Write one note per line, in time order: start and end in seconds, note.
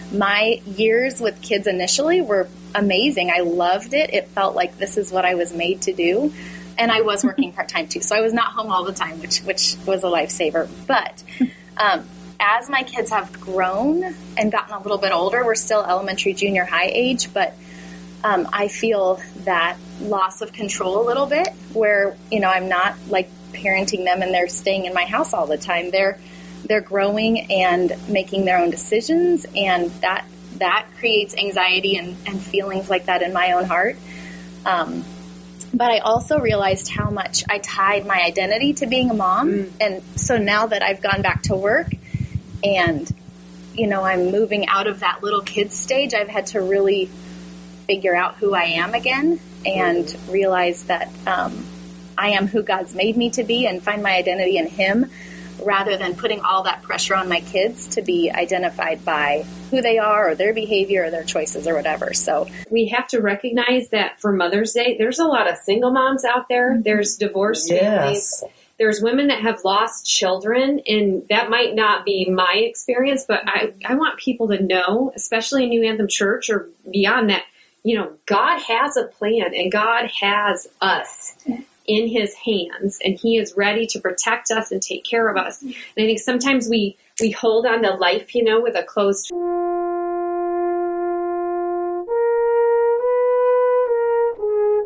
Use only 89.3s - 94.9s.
89.30 92.07 F4
92.07 92.99 A#4
92.99 93.87 B4
93.87 94.33 A#4
94.38 94.84 G#4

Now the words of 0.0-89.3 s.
my years with kids initially were amazing. I loved it. It felt like this is what I was made to do and I was working part time too, so I was not home all the time, which which was a lifesaver. But um, as my kids have grown and gotten a little bit older, we're still elementary, junior high age, but um, I feel that loss of control a little bit, where you know I'm not like parenting them and they're staying in my house all the time. They're they're growing and making their own decisions, and that that creates anxiety and, and feelings like that in my own heart. Um, but I also realized how much I tied my identity to being a mom. Mm. And so now that I've gone back to work and, you know, I'm moving out of that little kid stage, I've had to really figure out who I am again and mm. realize that um, I am who God's made me to be and find my identity in Him rather than putting all that pressure on my kids to be identified by who they are or their behavior or their choices or whatever. So we have to recognize that for Mother's Day, there's a lot of single moms out there. Mm-hmm. There's divorced yes. families. There's women that have lost children, and that might not be my experience, but I, I want people to know, especially in New Anthem Church or beyond that, you know, God has a plan and God has us in his hands and he is ready to protect us and take care of us. And I think sometimes we, we hold on to life, you know, with a closed